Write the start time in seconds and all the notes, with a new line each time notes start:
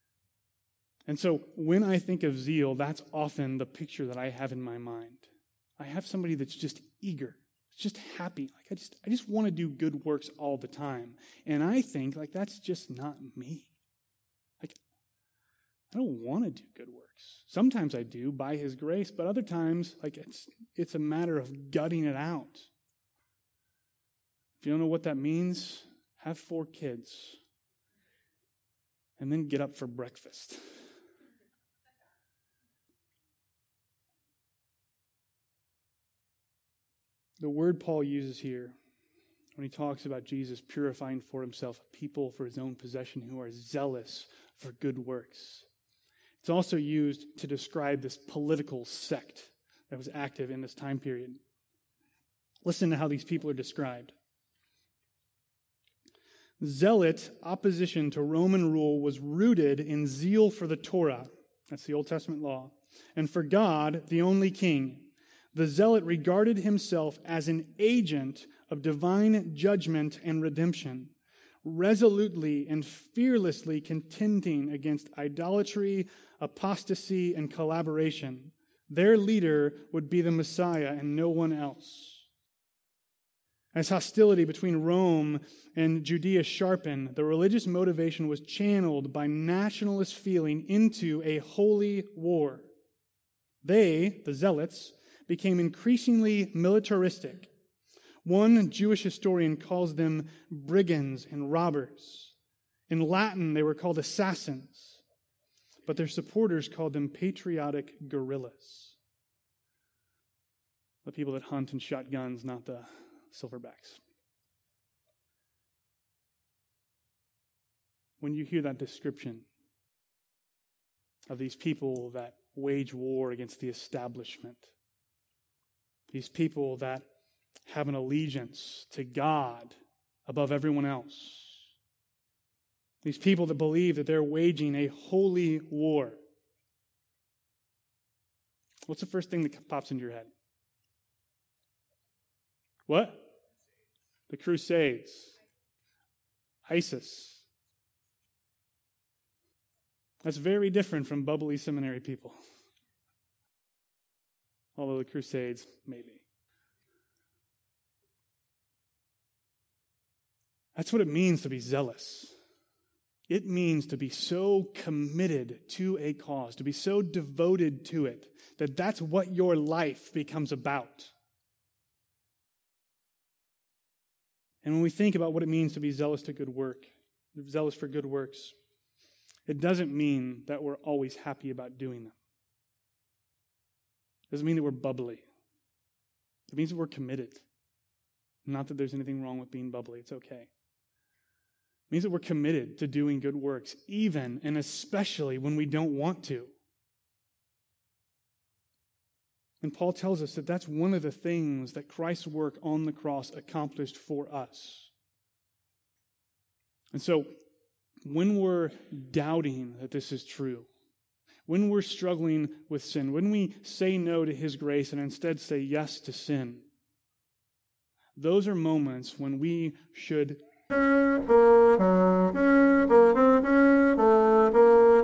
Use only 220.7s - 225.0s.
220.70 C#4
221.28 A#3
221.78 F#3
222.33 C#4
222.88 A#3
223.14 C4
223.42 C#4
223.96 A3
224.52 A#3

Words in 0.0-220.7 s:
And so when I think of zeal, that's often the picture that I have in my mind. I have somebody that's just eager just happy. Like I just I just want to do good works all the time. And I think like that's just not me. I don't want to do good works. Sometimes I do by his grace, but other times like it's it's a matter of gutting it out. If you don't know what that means, have four kids. And then get up for breakfast. The word Paul uses here when he talks about Jesus purifying for himself people for his own possession who are zealous for good works. It's also used to describe this political sect that was active in this time period. Listen to how these people are described. Zealot opposition to Roman rule was rooted in zeal for the Torah, that's the Old Testament law, and for God, the only king the zealot regarded himself as an agent of divine judgment and redemption, resolutely and fearlessly contending against idolatry, apostasy, and collaboration. Their leader would be the Messiah and no one else. As hostility between Rome and Judea sharpened, the religious motivation was channeled by nationalist feeling into a holy war. They, the zealots, became increasingly militaristic. One Jewish historian calls them brigands and robbers. In Latin, they were called assassins, but their supporters called them patriotic guerrillas. The people that hunt and shot guns, not the silverbacks. When you hear that description of these people that wage war against the establishment, these people that have an allegiance to God above everyone else. These people that believe that they're waging a holy war. What's the first thing that pops into your head? What? The Crusades. ISIS. That's very different from bubbly seminary people. Although the Crusades, maybe. That's what it means to be zealous. It means to be so committed to a cause, to be so devoted to it, that that's what your life becomes about. And when we think about what it means to be zealous to good work, zealous for good works, it doesn't mean that we're always happy about doing them. It doesn't mean that we're bubbly. It means that we're committed. Not that there's anything wrong with being bubbly, it's okay. It means that we're committed to doing good works, even and especially when we don't want to. And Paul tells us that that's one of the things that Christ's work on the cross accomplished for us. And so, when we're doubting that this is true, when we're struggling with sin, when we say no to His grace and instead say yes to sin, those are moments when we should